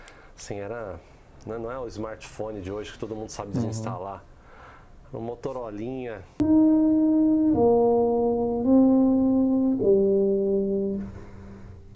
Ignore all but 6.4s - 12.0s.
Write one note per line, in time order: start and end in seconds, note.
6.40 7.53 D#4
7.54 8.64 A#3
8.64 9.77 C4
9.82 10.95 G3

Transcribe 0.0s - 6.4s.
assim, era né? não é o smartphone de hoje que todo mundo sabe desinstalar. Uhum. Um Motorolinha,